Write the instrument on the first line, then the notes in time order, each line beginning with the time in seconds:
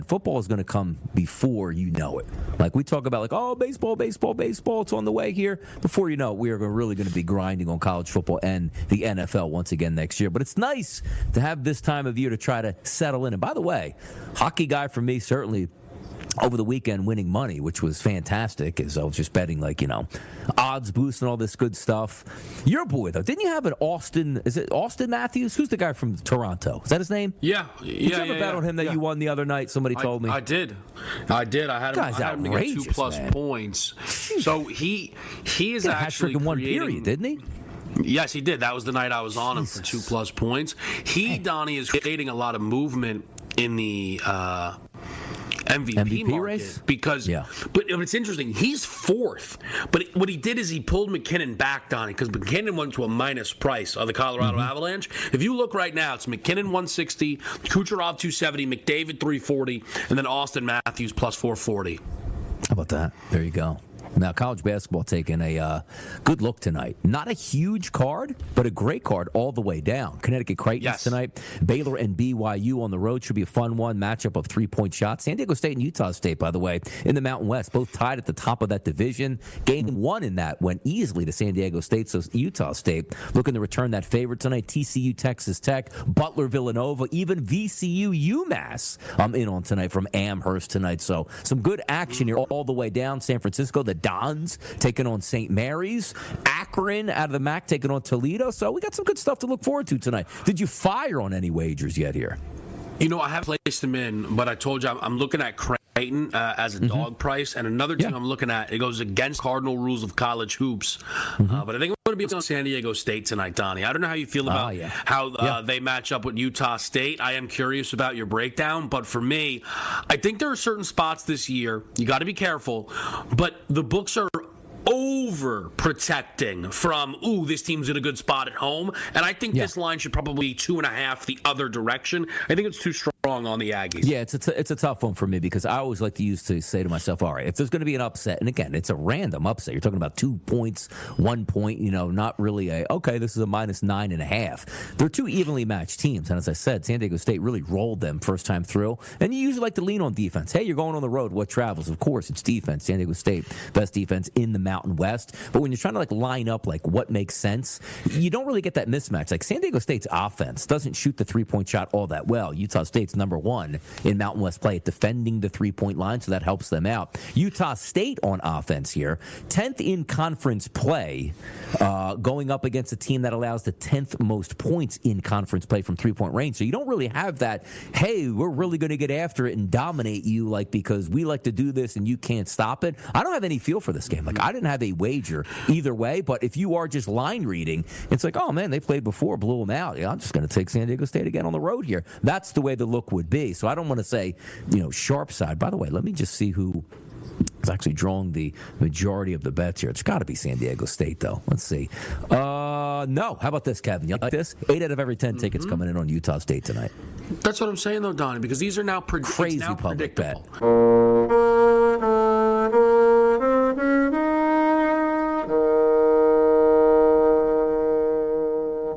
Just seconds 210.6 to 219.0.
bassoon
210.60 A#2
211.28 A#3
212.00 A3
212.71 A#3
213.39 C4
213.76 C#4
214.11 D#4
215.47 D#3